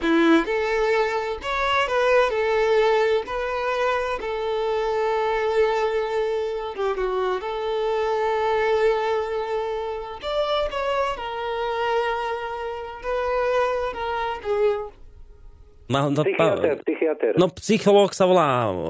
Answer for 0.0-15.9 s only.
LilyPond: \new Staff \with { instrumentName = "violin" } { \time 4/4 \tempo 4 = 129 e'4 a'2 cis''4 | b'4 a'2 b'4~ | b'4 a'2.~ | a'2~ a'8 g'8 fis'4 |
a'1~ | a'2 d''4 cis''4 | ais'1 | b'2 ais'4 gis'4 | }